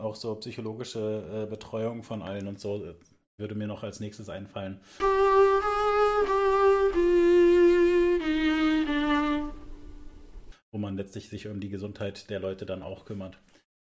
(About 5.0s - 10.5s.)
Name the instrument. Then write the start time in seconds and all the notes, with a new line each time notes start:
viola
5.00 G4
5.61 G#4
6.27 G4
6.94 F4
8.20 D#4
8.86 D4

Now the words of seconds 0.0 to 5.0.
Auch so psychologische äh, Betreuung von allen und so äh, würde mir noch als nächstes einfallen,